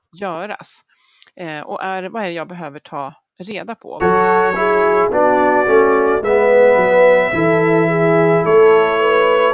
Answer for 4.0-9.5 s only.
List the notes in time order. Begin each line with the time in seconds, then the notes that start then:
4.00 F#3 F#4 A4 C#5
4.55 E4 G#4
5.11 B3 D4 F#4 D5
5.66 A3 C#4
6.21 G#3 B3 B4 E5
6.75 F#3
7.32 E3 E4 A4
7.88 G#4
8.43 A3 A4 C#5
9.00 B4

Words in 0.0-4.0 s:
göras? Eh, och är, vad är det jag behöver ta reda på?